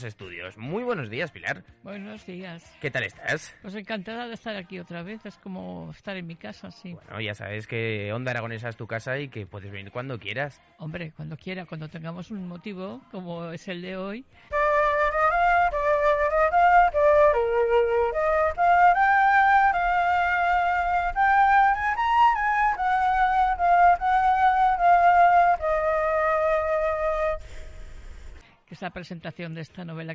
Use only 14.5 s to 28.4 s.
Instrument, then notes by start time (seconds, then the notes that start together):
flute
14.51 D5
15.11 D#5
15.30 F5
15.71 D5
16.30 D#5
16.51 F5
16.93 D5
17.33 A#4
18.12 D#5
18.56 F5
18.94 G5
19.72 F5
21.14 G5
21.74 G#5
21.96 A#5
22.34 G#5
22.76 F#5
23.57 F5
23.98 F#5
24.77 F5
25.59 D#5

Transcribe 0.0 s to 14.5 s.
estudios. Muy buenos días, Pilar. Buenos días. ¿Qué tal estás? Pues encantada de estar aquí otra vez, es como estar en mi casa, sí. Bueno, ya sabes que Onda Aragonesa es tu casa y que puedes venir cuando quieras. Hombre, cuando quiera, cuando tengamos un motivo como es el de hoy,